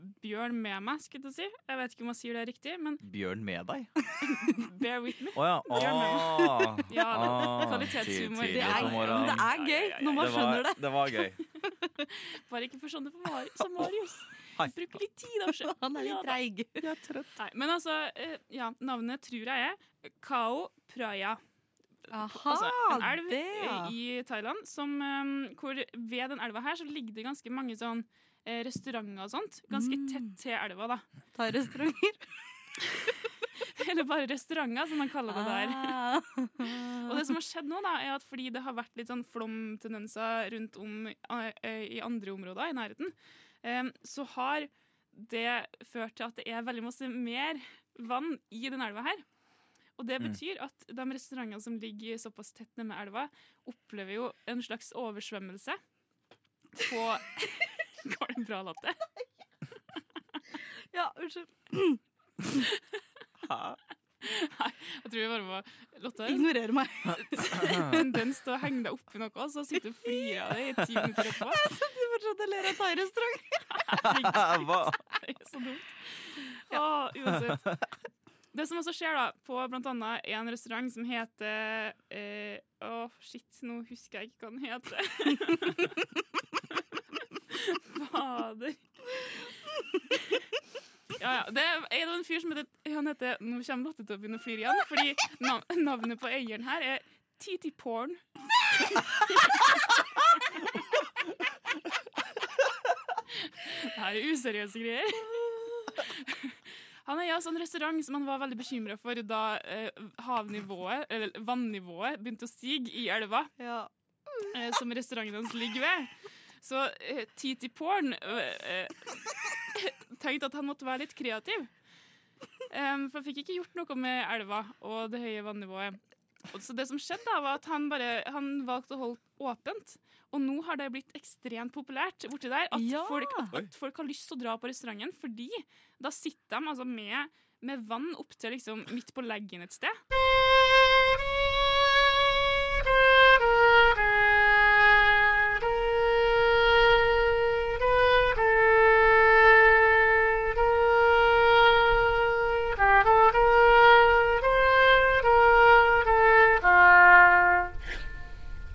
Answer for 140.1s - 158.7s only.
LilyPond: \new Staff \with { instrumentName = "oboe" } { \time 4/4 \tempo 4 = 109 c''2 cis''2~ | cis''4 c''4 ais'4 gis'4~ | gis'2 ais'2~ | ais'2 b'4 a'4~ |
a'2. ais'4~ | ais'2. g'8 a'8 | ais'2 c''4. ais'8~ | ais'4 a'4 f'2 | }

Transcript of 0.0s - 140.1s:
Bjørn med meg, skulle jeg si. Jeg vet ikke om jeg sier det riktig, men Bjørn med deg? bear with me. Å ja. Oh. Ja, da. Åh, Kvalitetshumor. Det, det er gøy når man Det var- skjønner det. Det var gøy. Bare ikke for sånne som Marius. Bruk Bruker litt tid, da. Han er litt treig. Jeg trøtt. Nei, men altså, eh, ja, navnet tror jeg er Kao Praya. Aha, altså, en elv det, ja. i Thailand som, eh, hvor ved den elva her så ligger det ganske mange sånn eh, restauranter og sånt. Ganske Mm. tett til elva, da. Ta restauranter? Eller bare restauranter, som man kaller det der. Ah. og det som har skjedd nå, da, er at fordi det har vært litt sånn flomtendenser rundt om eh, i andre områder i nærheten, eh, så har det ført til at det er veldig masse mer vann i den elva her. Og det Mm. betyr at de restaurantene som ligger såpass tett nede med elva, opplever jo en slags oversvømmelse på Går det bra, Lotte? Ja, unnskyld. Nei, jeg tror vi bare må Lotte Ignorer meg. Tendens til å henge deg opp i noe, og så sitter du og flirer av det i ti minutter etterpå. Jeg sitter fortsatt og ler av thai-restaurant. Hva? Det er så dumt. Ja, uansett. Det som også skjer da, på annet en restaurant som heter eh, Å, shit, nå husker jeg ikke hva den heter. Fader. Ja, ja. Det er en fyr som heter, han heter Nå kommer Lotte til å begynne å flire igjen, fordi navnet på eieren her er TT Porn. Det her er useriøse greier. Han er i altså en restaurant som han var veldig bekymra for da eh, havnivået, eller vannivået begynte å stige i elva. Ja. som restauranten hans ligger ved. Så uh, Titi Porn uh, eh, tenkte at han måtte være litt kreativ. Um, for han fikk ikke gjort noe med elva og det høye vannivået. Og så det som skjedde da var at Han bare, han valgte å holde åpent. Og nå har det blitt ekstremt populært borti der at, Ja. folk, at, at folk har lyst til å dra på restauranten. Fordi da sitter de altså med, med vann opp til liksom midt på leggen et sted.